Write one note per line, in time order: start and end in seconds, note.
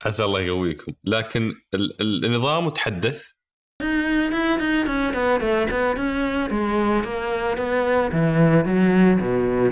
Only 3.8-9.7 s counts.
3.80 4.32 D#4
4.32 4.59 E4
4.59 4.86 D#4
4.86 5.13 C#4
5.13 5.40 B3
5.40 5.67 A3
5.70 5.96 B3
5.96 6.50 C#4
6.50 7.03 G#3
7.03 7.57 A#3
7.57 8.11 B3
8.12 8.65 E3
8.65 9.19 F#3
9.20 9.72 B2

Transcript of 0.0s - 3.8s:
عسى الله يقويكم. لكن ال- ال- النظام تحدث